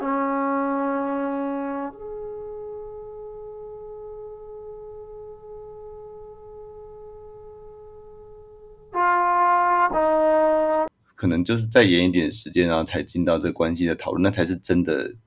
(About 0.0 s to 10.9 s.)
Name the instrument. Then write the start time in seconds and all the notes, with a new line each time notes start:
trombone
0.00 C#4
1.92 G#4
8.93 F4
9.93 D#4